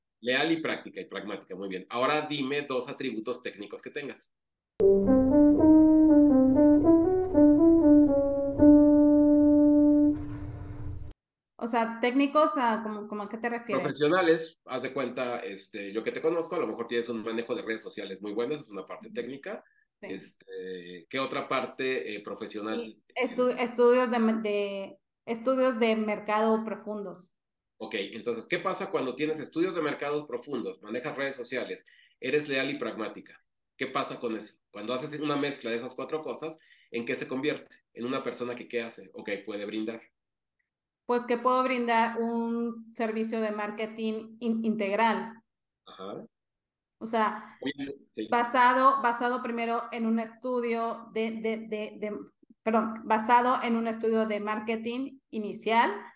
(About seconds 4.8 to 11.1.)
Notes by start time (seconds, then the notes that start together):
4.80 G3
5.06 C4
5.30 D4
5.58 D#4
6.08 D4
6.29 C4
6.55 D4
6.84 E4
7.04 F#4
7.34 D4
7.58 E4
7.81 D4
8.06 C#4
8.58 D4